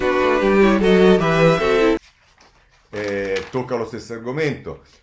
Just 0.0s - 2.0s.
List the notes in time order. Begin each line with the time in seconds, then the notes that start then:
0.00 B3 D4 F#4 B4
0.21 A3
0.40 G3 G4
0.61 E4 C#5
0.79 F#3 F#4 A4 D#5
1.18 E3 G4 B4 E5
1.58 C4 F#4 A4
1.80 E4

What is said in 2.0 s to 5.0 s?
eh, tocca lo stesso argomento.